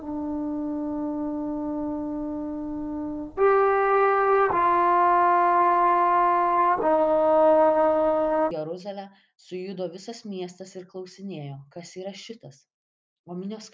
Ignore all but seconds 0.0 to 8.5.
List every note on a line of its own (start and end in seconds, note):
0.00 3.37 D4
3.37 4.50 G4
4.52 6.78 F4
6.81 8.51 D#4